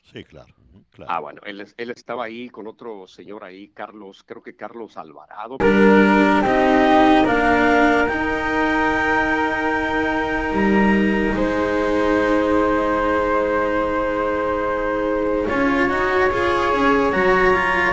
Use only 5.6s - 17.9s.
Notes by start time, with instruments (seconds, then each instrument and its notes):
5.60 double bass G3, cello D4, clarinet A#4, flute A#4
6.41 double bass C4, cello D#4, flute G4, clarinet D#5
7.23 double bass A#3, cello D4, flute A#4, clarinet F5
8.07 cello D#4, double bass D#4, clarinet G5
10.52 double bass G3, clarinet A#5
11.35 double bass G#3, flute C5, clarinet G#5
15.47 double bass C#4, cello F4, flute C#5
15.89 double bass D#4, cello F#4
16.30 double bass F4, cello G#4
16.73 double bass C#4
17.11 double bass F#3, cello F#4, clarinet A#5
17.53 cello F4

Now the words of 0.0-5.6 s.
Sí, claro. Ah, bueno, él, él, estaba ahí con otro señor ahí, Carlos, creo que Carlos Alvarado,